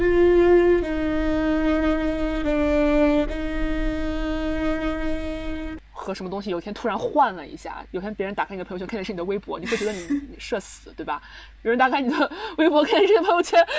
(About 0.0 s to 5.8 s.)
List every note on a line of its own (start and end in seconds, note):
0.00 0.82 F4
0.82 2.44 D#4
2.44 3.26 D4
3.29 5.75 D#4